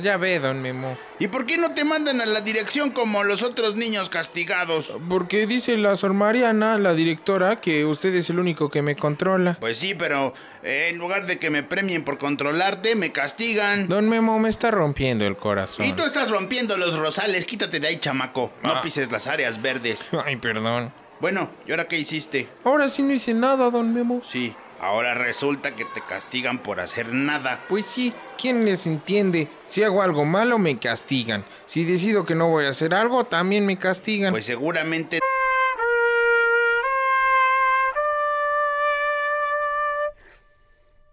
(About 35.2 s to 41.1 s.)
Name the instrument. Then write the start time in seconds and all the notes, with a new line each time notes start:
trumpet
35.20 C5
35.78 A#4
36.83 C5
37.95 D5